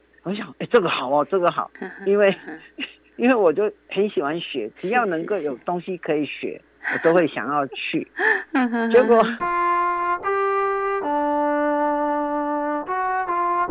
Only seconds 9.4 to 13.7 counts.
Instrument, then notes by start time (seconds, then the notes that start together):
trombone
9.40 F4
10.23 G4
11.02 D4
12.87 F#4
13.27 F4